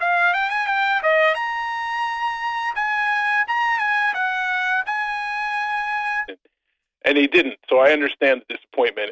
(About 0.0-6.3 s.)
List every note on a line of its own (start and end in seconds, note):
0.00 0.33 F5
0.33 0.49 G5
0.49 0.66 G#5
0.66 1.01 G5
1.02 1.34 D#5
1.34 2.74 A#5
2.75 3.45 G#5
3.47 3.78 A#5
3.78 4.13 G#5
4.14 4.83 F#5
4.86 6.25 G#5